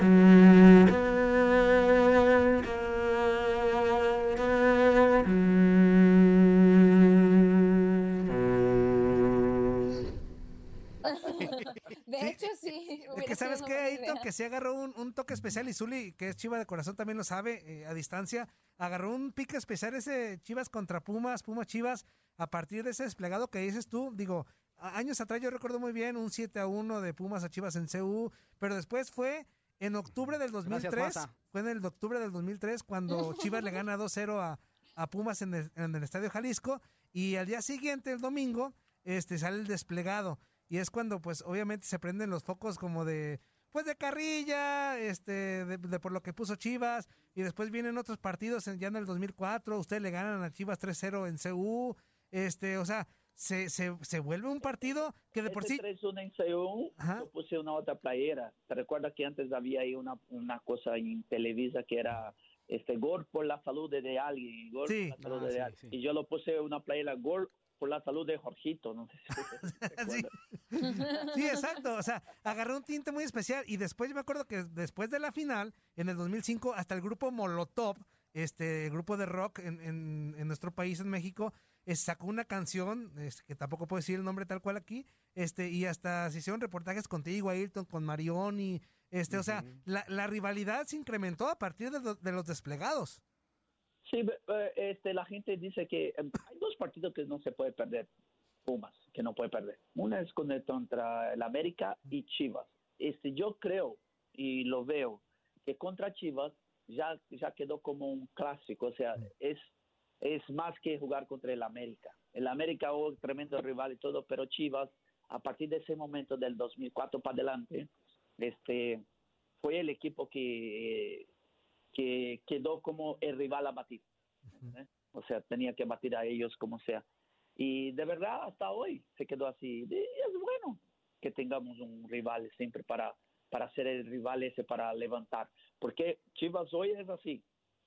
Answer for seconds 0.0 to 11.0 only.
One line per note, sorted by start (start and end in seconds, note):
0.00 0.87 F#3
0.89 2.63 B3
2.64 4.37 A#3
4.37 5.24 B3
5.25 8.28 F#3
8.28 10.02 B2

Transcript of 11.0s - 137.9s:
De hecho, sí. Es que sabes buena Ayrton, que sí agarró un, un toque especial y Zuli, que es Chiva de corazón, también lo sabe eh, a distancia, agarró un pique especial ese Chivas contra Pumas, Pumas Chivas, a partir de ese desplegado que dices tú, digo, años atrás yo recuerdo muy bien un 7 a 1 de Pumas a Chivas en CU, pero después fue en octubre del 2003, Maza. fue en el octubre del 2003 cuando Chivas le gana 2-0 a, a Pumas en el, en el Estadio Jalisco y al día siguiente, el domingo, este sale el desplegado y es cuando pues obviamente se prenden los focos como de pues de carrilla, este de, de por lo que puso Chivas y después vienen otros partidos en- ya en el 2004, ustedes le ganan a Chivas 3-0 en CU, este, o sea, se, se, se vuelve un partido que de por sí Ese 3-1 en Seúl, yo puse una otra playera. ¿Te recuerdas que antes había ahí una, una cosa en Televisa que era este gol por la salud de, de alguien? Gol Sí. por la salud Ah, de sí, alguien. Y yo lo puse una playera gol por la salud de Jorgito. No sé si Sí, exacto. O sea, agarró un tinte muy especial. Y después yo me acuerdo que después de la final, en el 2005, hasta el grupo Molotov, este grupo de rock en, en- en nuestro país, en México, eh, sacó una canción, es, que tampoco puedo decir el nombre tal cual aquí, este y hasta se hicieron reportajes contigo, Ayrton, con Marioni. Este, O sea, la, la rivalidad se incrementó a partir de, lo- de los desplegados. Sí, este, la gente dice que eh, hay dos partidos que no se puede perder, Pumas, que no puede perder. Una es contra el América y Chivas. Este, yo creo y lo veo que contra Chivas ya, ya quedó como un clásico, o sea, es, es más que jugar contra el América. El América, oh, tremendo rival y todo, pero Chivas, a partir de ese momento del 2004 para adelante, este, fue el equipo que que quedó como el rival a batir. ¿eh? O sea, tenía que batir a ellos como sea. Y de verdad, hasta hoy se quedó así. Y es bueno que tengamos un rival siempre para, para ser el rival ese, para levantar. Porque Chivas hoy es así,